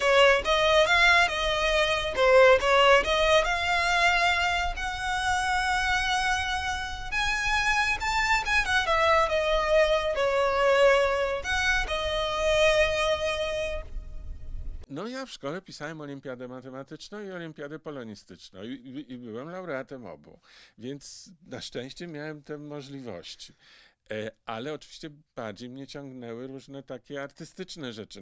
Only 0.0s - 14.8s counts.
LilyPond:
\new Staff \with { instrumentName = "violin" } { \time 4/4 \tempo 4 = 139 cis''4 dis''4 f''4 dis''4~ | dis''4 c''4 cis''4 dis''4 | f''2. fis''4~ | fis''1~ |
fis''8 gis''2 a''4 gis''8 | fis''8 e''4 dis''2 cis''8~ | cis''2~ cis''8 fis''4 dis''8~ | dis''1 | }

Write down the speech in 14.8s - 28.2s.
No ja w szkole pisałem olimpiadę matematyczną i olimpiadę olimpiadę polonistyczną i, i, i byłem laureatem obu, więc na szczęście miałem te możliwości. E, ale oczywiście bardziej mnie ciągnęły różne takie artystyczne rzeczy.